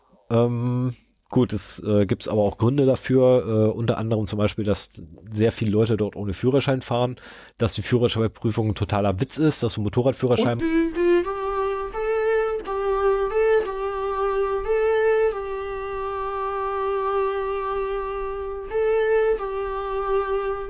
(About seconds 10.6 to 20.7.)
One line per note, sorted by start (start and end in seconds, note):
10.60 10.92 E4
10.96 11.24 F4
11.24 11.91 G4
11.93 12.60 A4
12.66 13.30 G4
13.30 13.64 A4
13.65 14.64 G4
14.64 15.32 A4
15.32 18.69 G4
18.70 19.38 A4
19.38 20.70 G4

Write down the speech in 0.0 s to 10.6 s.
Ähm, gut, es äh, gibt aber auch Gründe dafür, äh, unter anderem zum Beispiel, dass sehr viele Leute dort ohne Führerschein fahren, dass die Führerscheinprüfung ein totaler Witz ist, dass du Motorradführerschein Und?